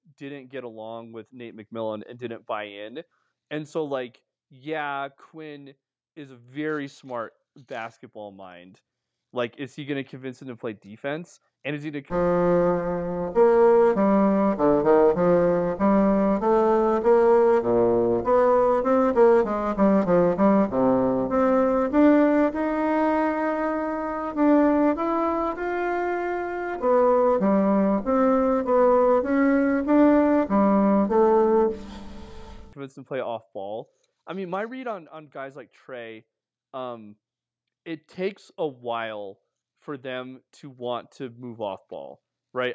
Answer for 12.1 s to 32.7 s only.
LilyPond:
\new Staff \with { instrumentName = "bassoon" } { \time 4/4 \tempo 4 = 98 f2 ais4 g4 | d8 dis8 f4 g4 a4 | ais4 ais,4 b4 c'8 ais8 | gis8 g8 f8 g8 c4 c'4 |
d'4 dis'2. | d'4 e'4 f'2 | b4 g4 c'4 b4 | cis'4 d'4 g4 a4 | }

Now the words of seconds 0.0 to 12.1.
didn't get along with Nate McMillan and didn't buy in, and so like yeah, Quin is a very smart basketball mind. Like, is he going to convince him to play defense, and is he going to